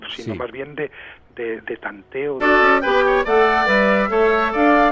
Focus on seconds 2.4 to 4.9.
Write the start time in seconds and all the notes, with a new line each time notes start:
2.40 D4 F#4 A4 D5
2.61 C#4
2.81 B3 G4 B4 G5
3.06 C#5
3.24 A3 A4 D5 F#5
3.66 G3 B4 E5
4.08 A3 A4 C#5
4.52 D4 D5 F5